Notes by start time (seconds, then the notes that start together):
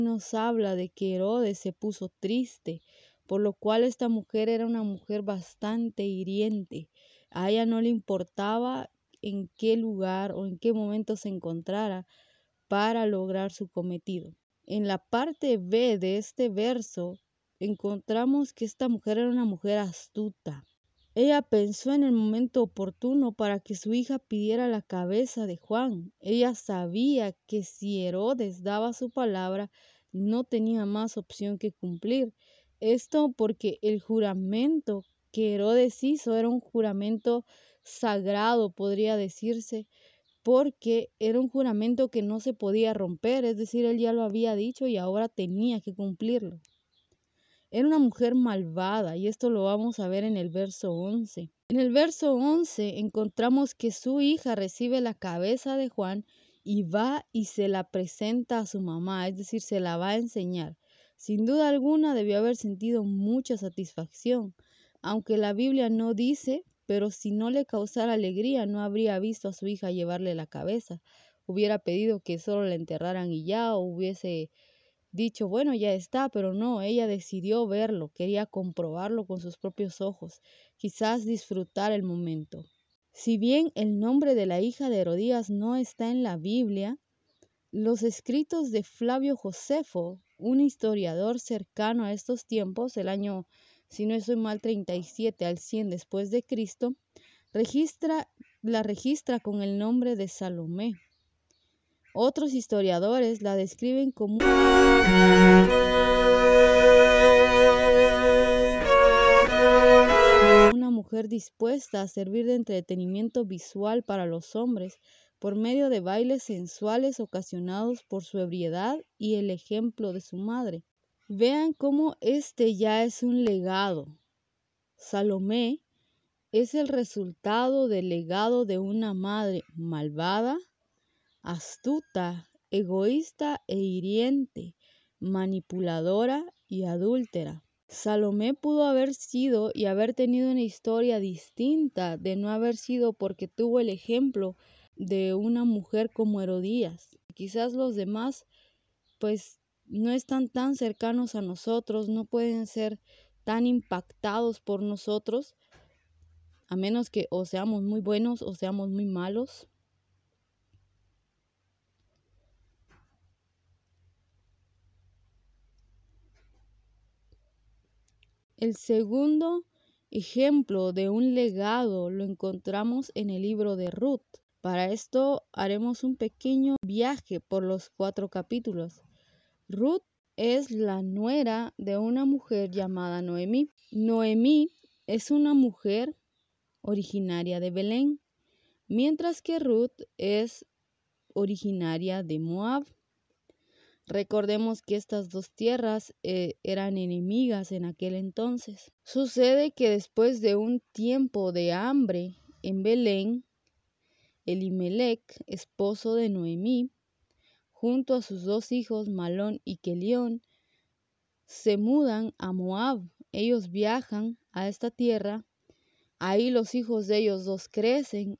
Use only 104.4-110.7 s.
104.40 A#3 C#4 F#4 F#5
105.04 F#3 F#4 A#4
105.65 B3 B4 D#5
108.82 A#3 C#5
109.47 B3 B4 D#5
110.07 A#3 G#4 E5
110.40 G#3